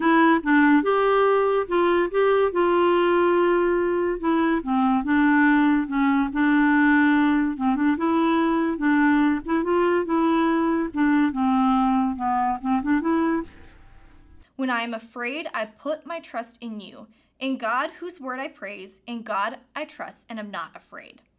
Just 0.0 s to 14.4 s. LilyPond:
\new Staff \with { instrumentName = "clarinet" } { \time 4/4 \tempo 4 = 143 e'4 d'4 g'2 | f'4 g'4 f'2~ | f'2 e'4 c'4 | d'2 cis'4 d'4~ |
d'2 c'8 d'8 e'4~ | e'4 d'4. e'8 f'4 | e'2 d'4 c'4~ | c'4 b4 c'8 d'8 e'4 | }